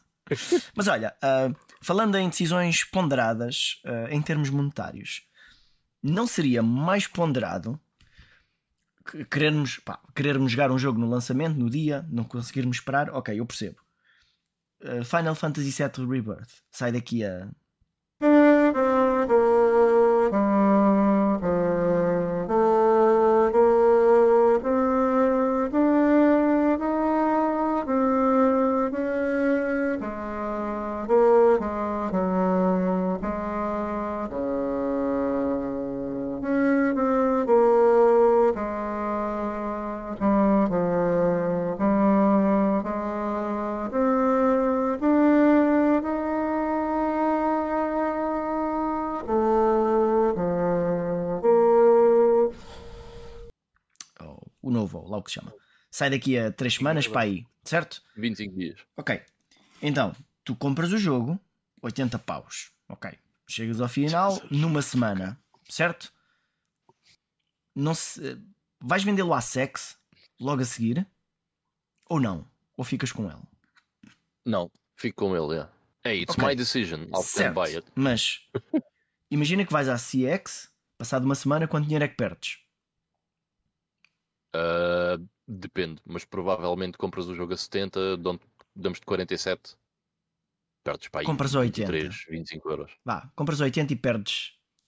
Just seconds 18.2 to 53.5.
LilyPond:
\new Staff \with { instrumentName = "bassoon" } { \time 4/4 \tempo 4 = 56 d'8 c'8 ais4 g4 f4 | a4 ais4 c'4 d'4 | dis'4 c'4 cis'4 gis4 | ais8 gis8 fis4 gis4 cis4~ |
cis4 cis'8 c'8 ais4 gis4~ | gis8 g8 f4 g4 gis4 | c'4 d'4 dis'2~ | dis'4 a4 f4 ais4 | }